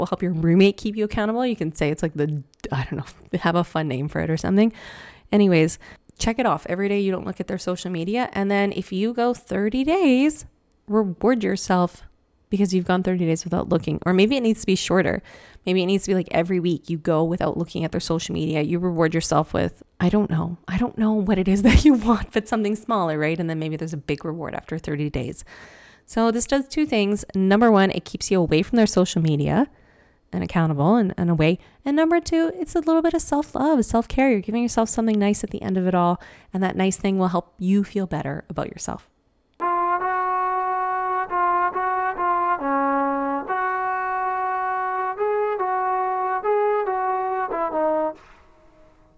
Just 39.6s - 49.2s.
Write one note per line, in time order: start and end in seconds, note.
39.60 40.00 F4
40.00 41.29 F#4
41.29 41.72 F4
41.73 42.16 F#4
42.17 42.59 F4
42.59 43.45 C#4
43.48 45.17 F#4
45.17 45.59 G#4
45.59 46.43 F#4
46.43 46.86 G#4
46.86 47.50 F#4
47.51 47.71 E4
47.71 48.14 D#4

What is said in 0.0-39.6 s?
will help your roommate keep you accountable. You can say it's like the, I don't know, have a fun name for it or something. Anyways, check it off every day you don't look at their social media. And then if you go 30 days, reward yourself because you've gone 30 days without looking. Or maybe it needs to be shorter. Maybe it needs to be like every week you go without looking at their social media. You reward yourself with, I don't know. I don't know what it is that you want, but something smaller, right? And then maybe there's a big reward after 30 days. So this does two things. Number one, it keeps you away from their social media and accountable and, and away. And number two, it's a little bit of self love, self care. You're giving yourself something nice at the end of it all. And that nice thing will help you feel better about yourself